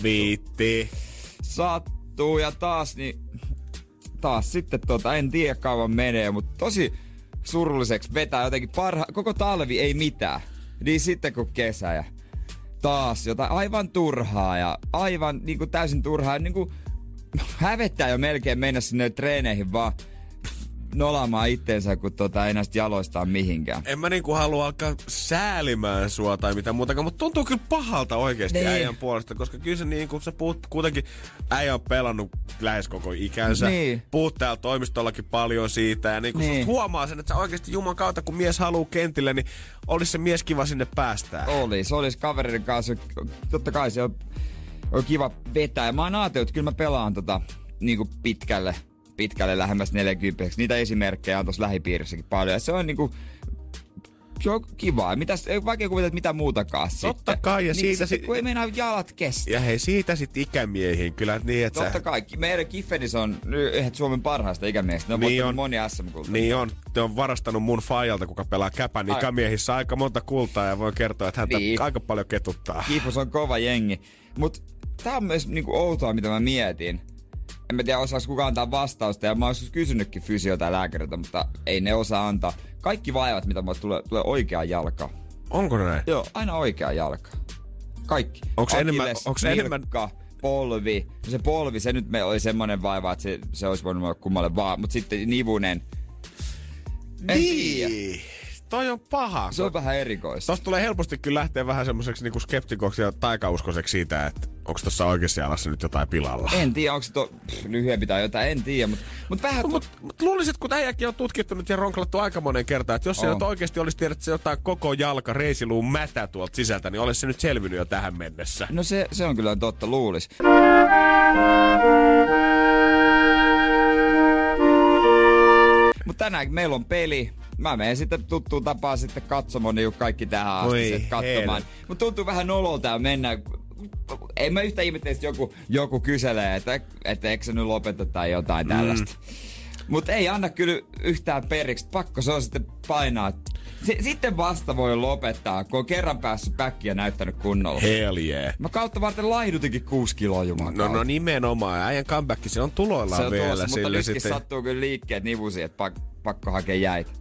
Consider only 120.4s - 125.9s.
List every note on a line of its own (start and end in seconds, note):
120.40 120.89 D4
120.40 120.86 F4
120.40 120.61 A#4
120.40 120.88 F5
120.61 120.84 G#4
120.86 121.79 D#4
120.86 121.34 D#4
120.86 121.32 G4
120.86 121.34 G5
121.33 121.80 G#3
121.33 121.78 C5
121.33 122.26 F5
121.78 122.26 A#3
121.78 122.27 D4
121.78 125.01 A#4
122.26 124.11 D#3
122.26 124.56 D#4
122.26 124.56 G5
124.11 124.57 D#4
124.56 125.02 D4
124.56 125.92 F4
124.56 125.92 A#5
125.02 125.92 A#3
125.02 125.92 D5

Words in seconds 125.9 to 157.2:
Mutta tänään meillä on peli. Mä menen sitten tuttuun tapaan sitten katsomaan niin kuin kaikki tähän asti katsomaan. Mutta tuntuu vähän nololta ja mennä. En mä yhtä ihmettelisi, joku, joku kyselee, että, että eikö se nyt lopeta tai jotain tällaista. Mutta ei anna kyllä yhtään periksi. Pakko se on sitten painaa. S- sitten vasta voi lopettaa, kun on kerran päässyt päkkiä näyttänyt kunnolla. Hell yeah. Mä kautta varten laihdutinkin kuusi kiloa juman No, no nimenomaan. Äijän comeback, se on tuloillaan se on vielä. tuossa, mutta nytkin sitten... sattuu kyllä liikkeet nivusi, että pak, pakko hakea jäitä.